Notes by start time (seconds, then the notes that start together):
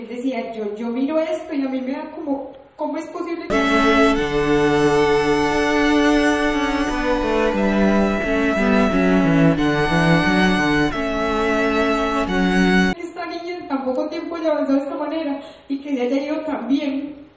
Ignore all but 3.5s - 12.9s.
3.50 A3 C#4 A4 E5
4.15 D3 D4 F#5
5.52 D4
6.53 C#4
6.87 B3 B4
7.21 A3
7.53 G3 E5
8.21 A3 C#4 A4
8.55 G3 B3
8.91 F#3 C#4
9.24 E3
9.56 D3 D4 F#5
9.89 E3
10.25 F#3
10.57 D3
10.91 A3 C#4 E5
12.26 F#3 F#5